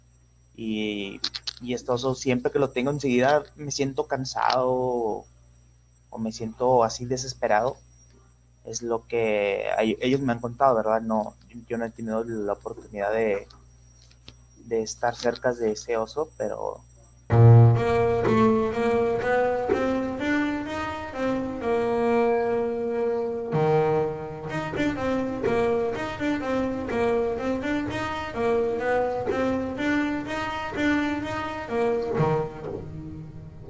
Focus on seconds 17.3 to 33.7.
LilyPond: \new Staff \with { instrumentName = "double bass" } { \time 4/4 \tempo 4 = 125 ais,4 ais4 a4 ais4 | b4 c'4 d'4 dis'4 | c'4 ais2.~ | ais4 dis2 dis'8 d'8 |
c'4 ais4 dis'8 d'8 c'4 | ais4 c'8 d'8 dis'4 ais4 | b4 c'4 d'4 dis'4 | d'4 dis'4 ais4 dis4 | }